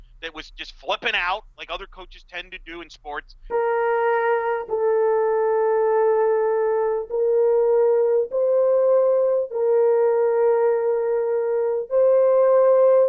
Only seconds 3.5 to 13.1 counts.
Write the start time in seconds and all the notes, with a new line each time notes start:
3.50 A#4
4.68 A4
7.10 A#4
8.31 C5
9.50 A#4
11.89 C5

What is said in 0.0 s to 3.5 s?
that was just flipping out like other coaches tend to do in sports.